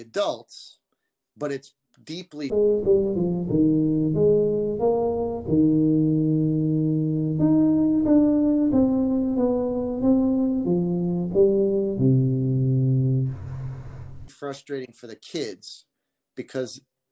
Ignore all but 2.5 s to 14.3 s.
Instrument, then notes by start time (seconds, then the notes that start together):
tuba
2.50 G#3
2.84 G3
3.15 F3
3.49 D#3
4.14 G#3
4.79 A#3
5.48 D#3
7.39 D#4
8.05 D4
8.72 C4
9.37 B3
10.01 C4
10.65 F3
11.33 G3
11.98 C3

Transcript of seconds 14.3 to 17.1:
frustrating for the kids because